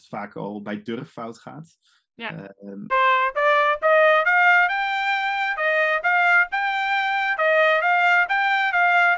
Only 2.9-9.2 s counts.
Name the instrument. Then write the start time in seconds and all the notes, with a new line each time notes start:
trumpet
2.90 C5
3.35 D5
3.82 D#5
4.25 F5
4.68 G5
5.56 D#5
6.03 F5
6.51 G5
7.37 D#5
7.81 F5
8.29 G5
8.72 F5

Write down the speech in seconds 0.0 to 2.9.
het vaak al bij durf fout gaat. Ja. Ehm,